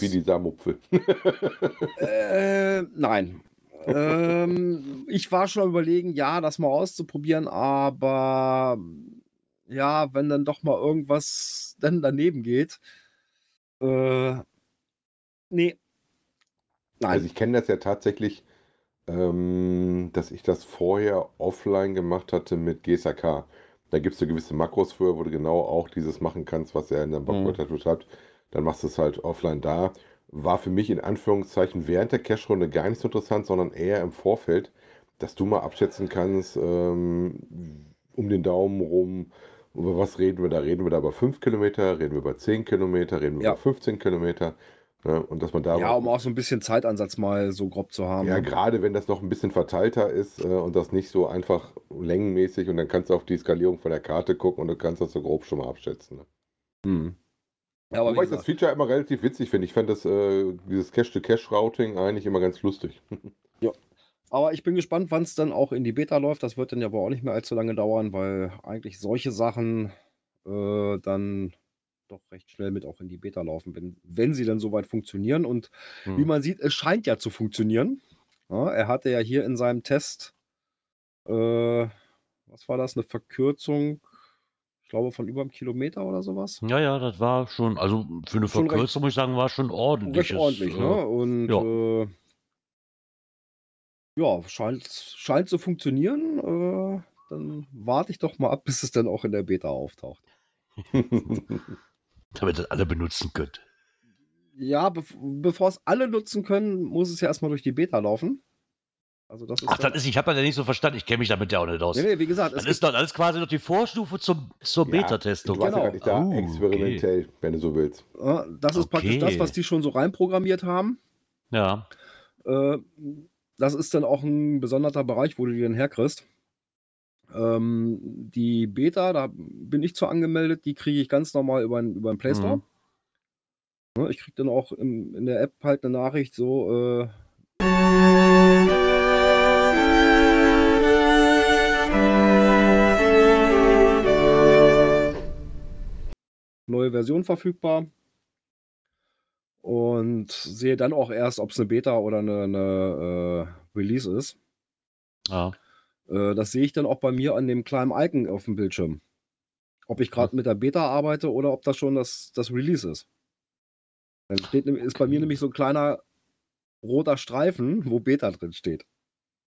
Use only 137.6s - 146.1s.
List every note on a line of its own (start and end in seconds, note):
137.60 138.67 F#3
137.60 139.72 F#4
137.60 138.65 C#5
137.60 138.67 A5
138.65 139.76 B3
138.65 139.72 D5
138.65 140.82 G5
139.72 140.81 C#4
139.72 140.79 E4
139.72 141.89 A4
140.79 142.93 D4
140.79 141.88 D4
140.79 141.89 F#5
141.91 142.97 G3
141.91 142.96 B4
141.91 144.05 E5
142.96 144.04 A3
142.96 144.02 C#4
142.96 143.50 A4
143.50 144.02 G4
144.02 145.13 D3
144.02 145.09 A3
144.02 145.09 F#4
144.02 145.12 D5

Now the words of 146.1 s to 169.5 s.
neue Version verfügbar. Und sehe dann auch erst, ob es eine Beta oder eine, eine äh, Release ist. ja. Äh, das sehe ich dann auch bei mir an dem kleinen Icon auf dem Bildschirm. Ob ich gerade mit der Beta arbeite oder ob das schon das, das Release ist. Dann steht, ist bei mir nämlich so ein kleiner roter Streifen, wo Beta drin steht.